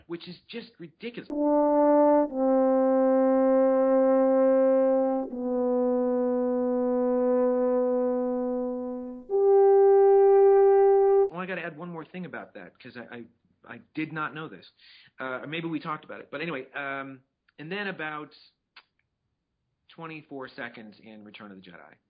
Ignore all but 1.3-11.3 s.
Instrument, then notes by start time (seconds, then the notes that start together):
horn
1.30 D4
2.29 C4
5.30 B3
9.29 G4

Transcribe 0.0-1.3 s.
which is just ridiculous.